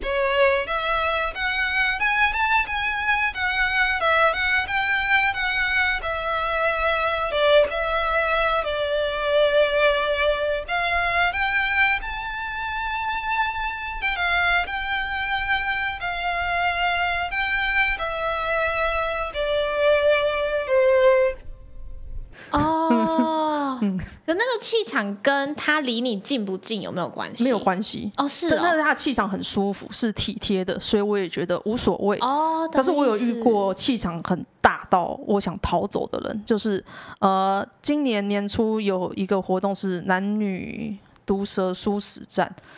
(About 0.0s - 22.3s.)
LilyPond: \new Staff \with { instrumentName = "violin" } { \time 4/4 \tempo 4 = 90 cis''4 e''4 fis''4 gis''8 a''8 | gis''4 fis''4 e''8 fis''8 g''4 | fis''4 e''2 d''8 e''8~ | e''4 d''2. |
f''4 g''4 a''2~ | a''4 g''16 f''8. g''2 | f''2 g''4 e''4~ | e''4 d''2 c''4 | }